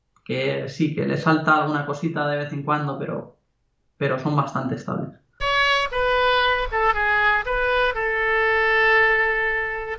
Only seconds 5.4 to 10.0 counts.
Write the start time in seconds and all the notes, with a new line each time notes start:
5.40 C#5
5.91 B4
6.71 A4
6.93 G#4
7.45 B4
7.94 A4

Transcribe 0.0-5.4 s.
que sí, que le salta alguna cosita de vez en cuando, pero, pero son bastante estables.